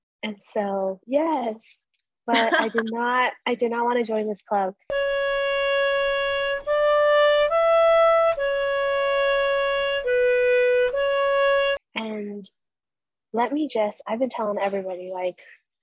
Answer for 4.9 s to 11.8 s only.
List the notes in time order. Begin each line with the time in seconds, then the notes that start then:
4.90 C#5
6.66 D5
7.49 E5
8.36 C#5
10.04 B4
10.92 C#5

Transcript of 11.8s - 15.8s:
And let me just, I've been telling everybody like,